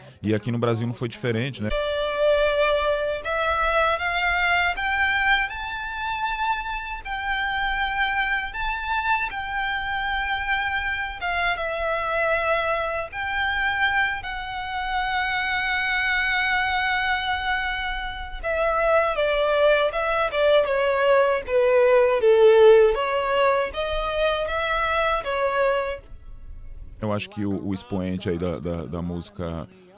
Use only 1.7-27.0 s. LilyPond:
\new Staff \with { instrumentName = "violin" } { \time 4/4 \tempo 4 = 79 d''2 e''4 f''4 | g''4 a''2 g''4~ | g''4 a''4 g''2~ | g''8 f''8 e''2 g''4~ |
g''8 fis''2.~ fis''8~ | fis''2 e''4 d''4 | e''8 d''8 cis''4 b'4 a'4 | cis''4 dis''4 e''4 cis''4 | }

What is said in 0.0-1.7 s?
E aqui no Brasil não foi diferente, né?